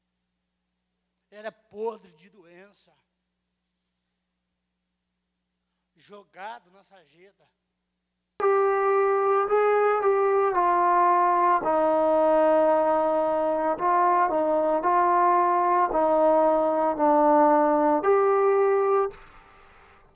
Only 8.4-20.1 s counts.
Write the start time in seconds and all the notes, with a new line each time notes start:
8.40 G4
9.48 G#4
10.01 G4
10.54 F4
11.63 D#4
13.78 F4
14.30 D#4
14.82 F4
15.91 D#4
16.96 D4
18.03 G4